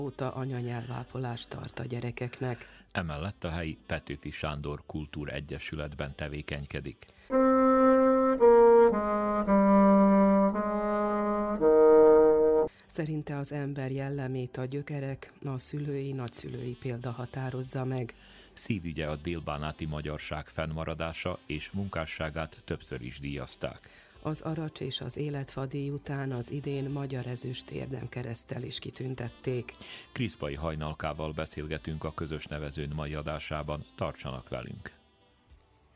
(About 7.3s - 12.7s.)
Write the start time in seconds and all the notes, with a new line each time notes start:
7.30 C4
8.39 A#3
8.91 G#3
9.46 G3
10.52 G#3
11.59 D#3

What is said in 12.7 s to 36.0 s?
Szerinte az ember jellemét a gyökerek, a szülői, nagyszülői példa határozza meg. Szívügye a délbánáti magyarság fennmaradása és munkásságát többször is díjazták. Az Aracs és az Életfadíj után az idén Magyar Ezüst érdemkeresztel is kitüntették. Kriszpai hajnalkával beszélgetünk a közös nevezőn mai adásában. Tartsanak velünk!